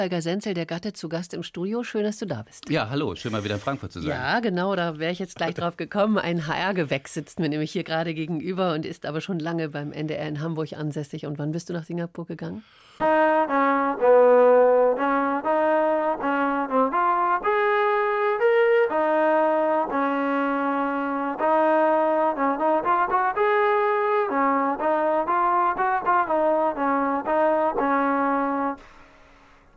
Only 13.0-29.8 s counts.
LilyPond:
\new Staff \with { instrumentName = "trombone" } { \time 4/4 \tempo 4 = 122 dis'4 cis'4 b2 | cis'4 dis'4. cis'4 c'8 | f'4 gis'2 ais'4 | dis'2 cis'2~ |
cis'4 dis'2 cis'8 dis'8 | f'8 fis'8 gis'2 cis'4 | dis'4 f'4 fis'8 f'8 dis'4 | cis'4 dis'4 cis'2 | }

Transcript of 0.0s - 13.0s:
Holger Senzel, der Gatte, zu Gast im Studio. Schön, dass du da bist. Ja, hallo. Schön mal wieder in Frankfurt zu sein. Ja, genau. Da wäre ich jetzt gleich drauf gekommen. Ein HR-Gewächs sitzt mir nämlich hier gerade gegenüber und ist aber schon lange beim NDR in Hamburg ansässig. Und wann bist du nach Singapur gegangen?